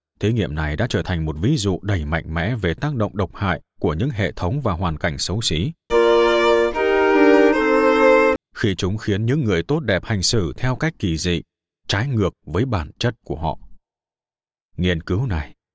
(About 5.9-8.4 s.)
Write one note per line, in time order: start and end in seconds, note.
5.90 6.71 A#3
5.90 6.73 F4
5.90 6.72 A#4
5.90 6.71 D5
6.73 7.14 D#4
6.73 8.36 D#4
6.73 7.54 G4
6.73 7.52 A#4
7.14 7.55 D4
7.52 8.36 A4
7.52 8.35 C5
7.58 8.36 C4